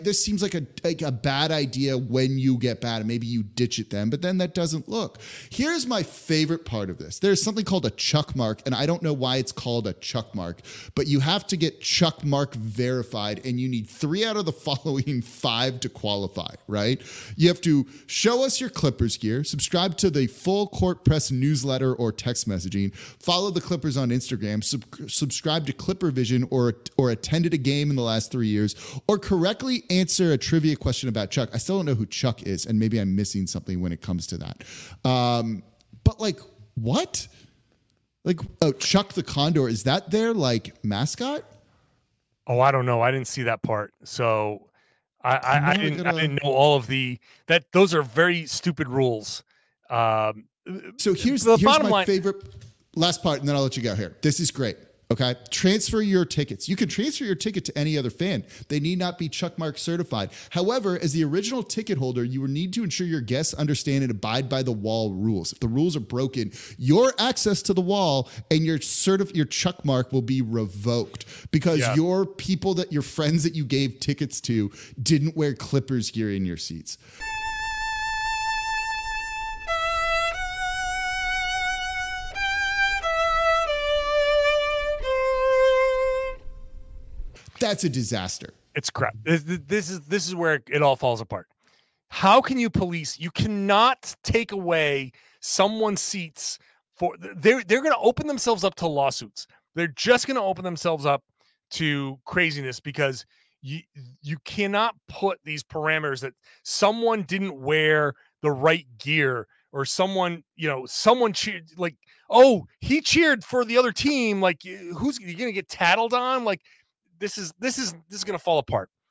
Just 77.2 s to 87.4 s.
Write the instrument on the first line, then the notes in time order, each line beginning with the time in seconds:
violin
77.20 A5
79.67 E5
80.34 F#5
82.34 G5
83.02 E5
83.66 D5
85.02 C5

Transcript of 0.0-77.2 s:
This seems like a like a bad idea when you get bad, and maybe you ditch it then, but then that doesn't look. Here's my favorite part of this. There's something called a chuck mark, and I don't know why it's called a chuck mark, but you have to get chuck mark verified, and you need three out of the following five to qualify, right? You have to show us your Clippers gear, subscribe to the full court press newsletter or text messaging, follow the Clippers on Instagram, sub- subscribe to ClipperVision, or or attended a game in the last three years, or correctly answer a trivia question about Chuck. I still don't know who Chuck is, and maybe I'm missing something when it comes to that. Um, but like, what? Like, oh, Chuck the Condor is that their like mascot? Oh, I don't know. I didn't see that part. So I, I, I didn't I gotta- didn't know all of the that those are very stupid rules. Um So here's The here's bottom my line- favorite last part, and then I'll let you go here. This is great. Okay. Transfer your tickets. You can transfer your ticket to any other fan. They need not be Chuck Mark certified. However, as the original ticket holder, you will need to ensure your guests understand and abide by the wall rules. If the rules are broken, your access to the wall and your certif- your Chuck Mark will be revoked because Yeah. your people that your friends that you gave tickets to didn't wear Clippers gear in your seats.